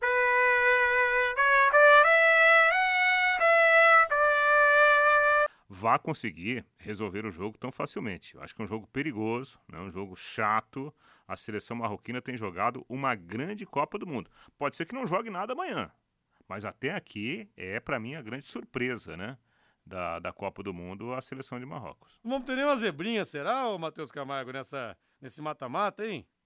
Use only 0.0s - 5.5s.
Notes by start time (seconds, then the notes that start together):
0.02 B4
1.36 C#5
1.72 D5
2.04 E5
2.71 F#5
3.39 E5
4.10 D5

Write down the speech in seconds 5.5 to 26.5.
vá conseguir resolver o jogo tão facilmente. Eu acho que é um jogo perigoso, né? um jogo chato. A seleção marroquina tem jogado uma grande Copa do Mundo. Pode ser que não jogue nada amanhã, mas até aqui é, para mim, a grande surpresa, né? Da, da Copa do Mundo, a seleção de Marrocos. Não Vamos ter nenhuma zebrinha, será, Matheus Camargo, nessa, nesse mata-mata, hein?